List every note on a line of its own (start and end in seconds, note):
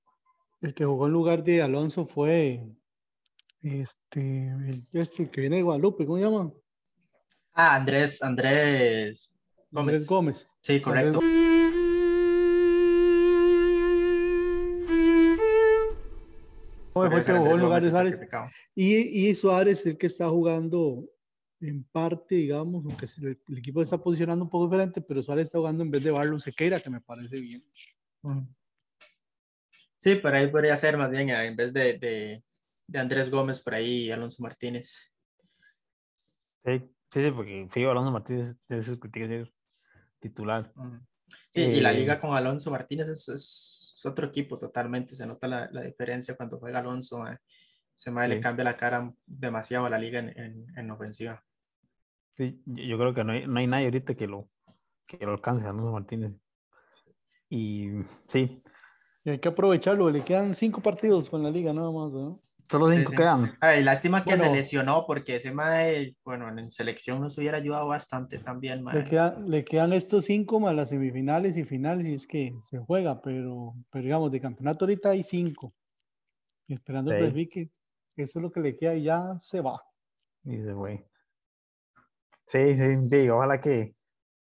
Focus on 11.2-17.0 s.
11.20 11.71 E4
11.71 14.87 F4
14.88 15.38 E4
15.38 15.91 A4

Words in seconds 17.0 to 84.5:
Gómez fue el que podría ser jugó en Andrés lugar de Gómez, el Suárez. sacrificado. Y, y Suárez es el que está jugando en parte, digamos, aunque el, el equipo está posicionando un poco diferente, pero Suárez está jugando en vez de Barlow Sequeira, que me parece bien. Sí, por ahí podría ser más bien, en vez de, de, de Andrés Gómez, por ahí Alonso Martínez. Sí, sí, sí, porque Figo Alonso Martínez tiene sus críticas de titular. Sí, y la Eh, liga con Alonso Martínez es, es otro equipo totalmente, se nota la, la diferencia cuando juega Alonso, eh. Se mae, le Sí. cambia la cara demasiado a la liga en, en, en ofensiva. Sí, yo creo que no hay, no hay nadie ahorita que lo, que lo alcance a Alonso Martínez. Y sí, Y hay que aprovecharlo, le quedan cinco partidos con la liga nada más, ¿no? solo cinco sí. quedan. Ay, lástima que se lesionó porque ese mae, bueno, en selección nos hubiera ayudado bastante también, mae. Le, queda- le quedan estos cinco más las semifinales y finales, y es que se juega, pero, pero digamos, de campeonato ahorita hay cinco. Esperando Sí. que clasifique, eso es lo que le queda y ya se va. Y se fue. Sí, sí, digo, ojalá que,